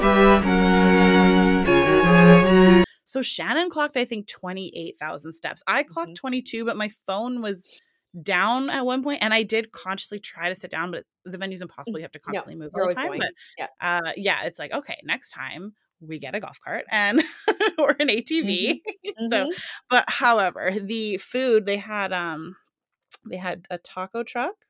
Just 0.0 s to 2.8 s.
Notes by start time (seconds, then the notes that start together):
0.00 G3 G4 B4 E5
0.42 F#3 C#4 A#4 F#5
1.64 C#3 F4 C#5 G#5
1.84 D#3 F#4
2.02 F3 G#4
2.42 F#3 F#4 A#5
2.65 F4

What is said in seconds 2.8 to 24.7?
So Shannon clocked, I think, 28,000 steps. I clocked mm-hmm. 22, but my phone was down at one point and I did consciously try to sit down, but the venue's impossible. You have to constantly no, move all the time. Going. But yeah. Uh, yeah, it's like, okay, next time we get a golf cart and or an ATV. Mm-hmm. so mm-hmm. but however, the food they had um they had a taco truck.